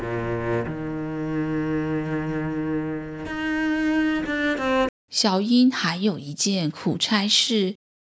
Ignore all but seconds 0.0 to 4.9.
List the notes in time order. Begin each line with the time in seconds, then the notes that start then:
0.00 A#2
0.66 D#3
3.25 D#4
4.26 D4
4.58 C4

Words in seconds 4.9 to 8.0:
小英还有一件苦差事，